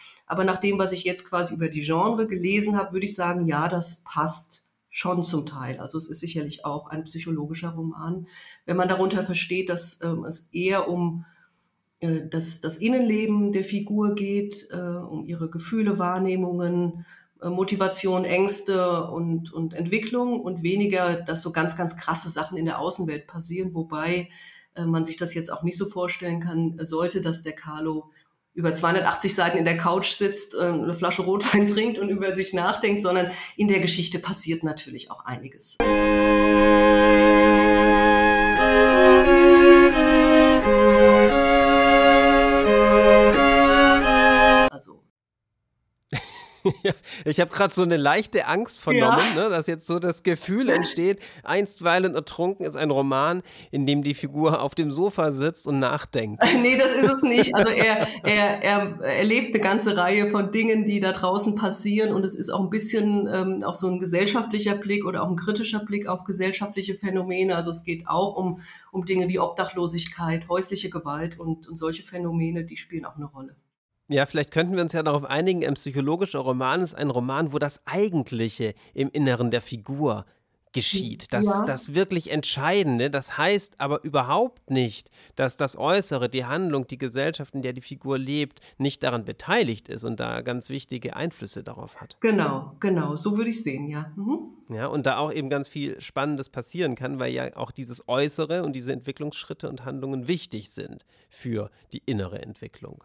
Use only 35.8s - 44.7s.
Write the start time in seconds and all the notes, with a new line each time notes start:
35.80 G#3 D#4 C5
35.88 G#5
38.57 C4 G#4 D#5
38.93 F#4
39.23 C#4 F4 C#5
39.91 C4 D#4 D#5
40.61 G#3 G#4 C5
40.98 F#5
41.27 C#4 C#5 F5
42.63 G#3 C5 D#5
43.32 C#4 C#5 F5
43.67 F#5
44.01 C4 D#5 G#5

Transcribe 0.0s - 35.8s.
Aber nach dem, was ich jetzt quasi über die Genre gelesen habe, würde ich sagen, ja, das passt schon zum Teil. Also es ist sicherlich auch ein psychologischer Roman. Wenn man darunter versteht, dass ähm, es eher um äh, das, das Innenleben der Figur geht, äh, um ihre Gefühle, Wahrnehmungen, äh, Motivation, Ängste und, und Entwicklung und weniger, dass so ganz, ganz krasse Sachen in der Außenwelt passieren, wobei äh, man sich das jetzt auch nicht so vorstellen kann, sollte, dass der Carlo über 280 Seiten in der Couch sitzt, äh, eine Flasche Rotwein trinkt und über sich nachdenkt, sondern in der Geschichte passiert natürlich auch einiges.